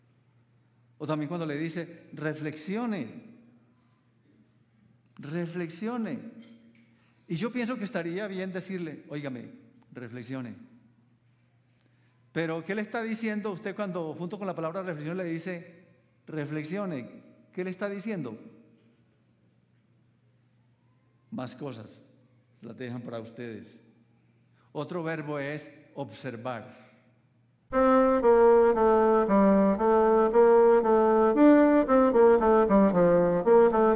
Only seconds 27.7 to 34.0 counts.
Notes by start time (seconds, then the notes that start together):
27.72 C4
28.22 A#3
28.74 A3
29.27 G3
29.77 A3
30.32 A#3
30.82 A3
31.34 D4
31.87 C4
32.12 A#3
32.39 A3
32.68 G3
32.92 F3
33.44 A#3
33.71 A3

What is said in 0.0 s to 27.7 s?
O también cuando le dice, reflexione, reflexione. Y yo pienso que estaría bien decirle, óigame, reflexione. Pero ¿qué le está diciendo usted cuando junto con la palabra reflexión le dice, reflexione? ¿Qué le está diciendo? Más cosas, las dejan para ustedes. Otro verbo es observar.